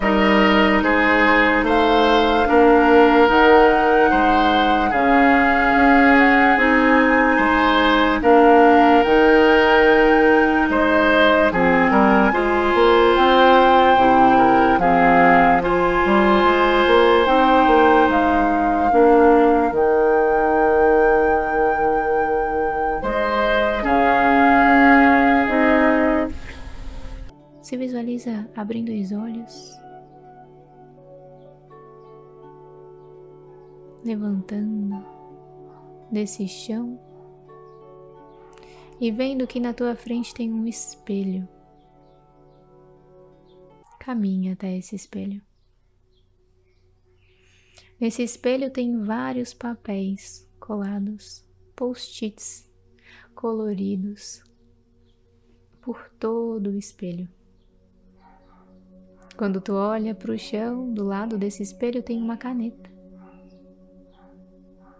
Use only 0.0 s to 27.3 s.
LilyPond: <<
  \new Staff \with { instrumentName = "flute" } { \time 4/4 \tempo 4 = 73 dis''4 c''4 f''2 | fis''2 f''4. fis''8 | gis''2 f''4 g''4~ | g''4 dis''4 gis''2 |
g''2 f''4 gis''4~ | gis''4 g''4 f''2 | g''1 | dis''4 f''2 dis''4 | }
  \new Staff \with { instrumentName = "oboe" } { \time 4/4 ais'4 gis'4 c''4 ais'4~ | ais'4 c''4 gis'2~ | gis'4 c''4 ais'2~ | ais'4 c''4 gis'8 ais'8 c''4~ |
c''4. ais'8 gis'4 c''4~ | c''2. ais'4~ | ais'1 | c''4 gis'2. | }
  \new Staff \with { instrumentName = "clarinet" } { \time 4/4 dis'2. d'4 | dis'2 cis'2 | dis'2 d'4 dis'4~ | dis'2 c'4 f'4~ |
f'4 e'4 c'4 f'4~ | f'4 dis'2 d'4 | dis'1~ | dis'4 cis'2 dis'4 | }
  \new Staff \with { instrumentName = "bassoon" } { \time 4/4 g4 gis4 a4 ais4 | dis4 gis4 cis4 cis'4 | c'4 gis4 ais4 dis4~ | dis4 gis4 f8 g8 gis8 ais8 |
c'4 c4 f4. g8 | gis8 ais8 c'8 ais8 gis4 ais4 | dis1 | gis4 cis4 cis'4 c'4 | }
>>